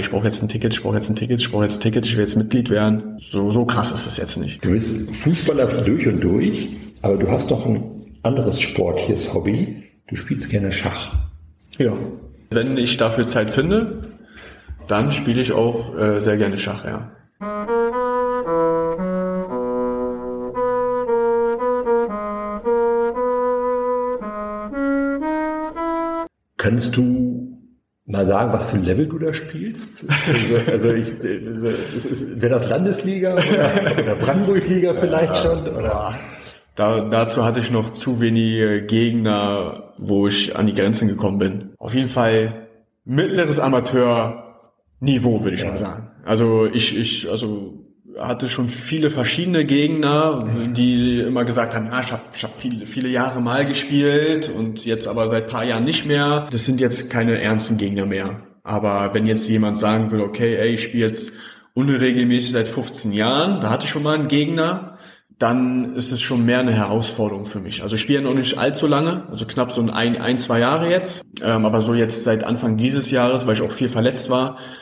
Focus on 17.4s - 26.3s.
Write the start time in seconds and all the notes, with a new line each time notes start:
17.40 G#3
17.66 A#3
17.91 B3
18.44 E3
18.97 F#3
19.47 B2
20.53 B3
21.06 A#3
21.57 B3
21.84 A#3
22.07 G#3
22.63 A#3
23.13 B3
24.20 G#3
24.70 C#4
25.20 D#4
25.75 E4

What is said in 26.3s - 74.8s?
Kannst du mal sagen, was für ein Level du da spielst? Also, also ich, also, wäre das Landesliga oder, oder Brandenburg-Liga vielleicht schon? Oder? Da, dazu hatte ich noch zu wenige Gegner, wo ich an die Grenzen gekommen bin. Auf jeden Fall mittleres Amateur-Niveau, würde ich ja. mal sagen. Also ich, ich, also hatte schon viele verschiedene Gegner, die immer gesagt haben, ja, ich habe hab viele, viele Jahre mal gespielt und jetzt aber seit paar Jahren nicht mehr. Das sind jetzt keine ernsten Gegner mehr. Aber wenn jetzt jemand sagen will, okay, ey, ich spiele jetzt unregelmäßig seit 15 Jahren, da hatte ich schon mal einen Gegner, dann ist es schon mehr eine Herausforderung für mich. Also ich spiele noch nicht allzu lange, also knapp so ein, ein zwei Jahre jetzt, ähm, aber so jetzt seit Anfang dieses Jahres, weil ich auch viel verletzt war,